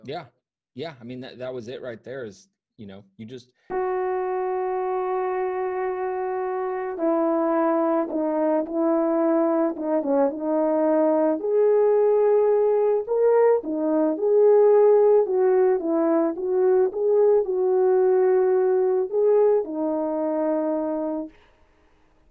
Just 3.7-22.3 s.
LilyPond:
\new Staff \with { instrumentName = "horn" } { \time 4/4 \tempo 4 = 109 fis'1~ | fis'2 e'2 | dis'4 e'2 dis'8 cis'8 | dis'2 gis'2~ |
gis'4 ais'4 dis'4 gis'4~ | gis'4 fis'4 e'4 fis'4 | gis'4 fis'2. | gis'4 dis'2. | }